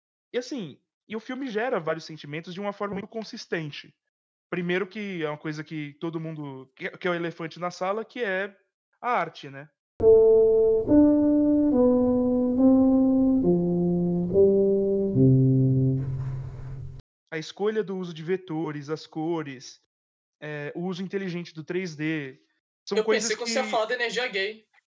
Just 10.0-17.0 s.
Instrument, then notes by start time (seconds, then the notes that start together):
tuba
10.00 A3
10.88 D4
11.72 B3
12.57 C4
13.42 F3
14.33 G3
15.14 C3